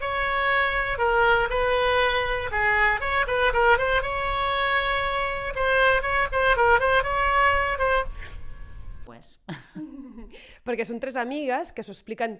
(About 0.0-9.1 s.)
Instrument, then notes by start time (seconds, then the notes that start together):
oboe
0.00 C#5
0.98 A#4
1.49 B4
2.51 G#4
3.00 C#5
3.27 B4
3.53 A#4
3.78 C5
4.02 C#5
5.55 C5
6.02 C#5
6.32 C5
6.56 A#4
6.79 C5
7.03 C#5
7.78 C5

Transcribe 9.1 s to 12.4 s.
ho és. Perquè són tres amigues que s'ho expliquen